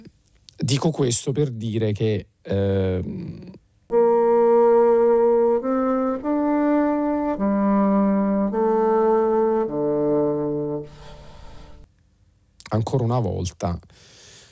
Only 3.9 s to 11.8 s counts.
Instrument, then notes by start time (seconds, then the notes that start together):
bassoon
3.90 A#3
5.60 C4
6.22 D4
7.37 G3
8.50 A3
9.66 D3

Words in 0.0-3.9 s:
dico questo per dire che eh,